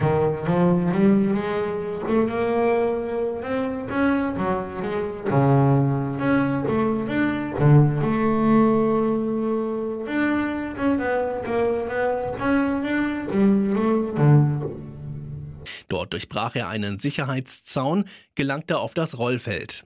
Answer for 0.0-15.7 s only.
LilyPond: \new Staff \with { instrumentName = "double bass" } { \time 4/4 \tempo 4 = 131 dis4 f4 g4 gis4~ | gis8 a8 ais2~ ais8 c'8~ | c'8 cis'4 fis4 gis4 cis8~ | cis4. cis'4 a4 d'8~ |
d'8 d4 a2~ a8~ | a2 d'4. cis'8 | b4 ais4 b4 cis'4 | d'4 g4 a4 d4 | }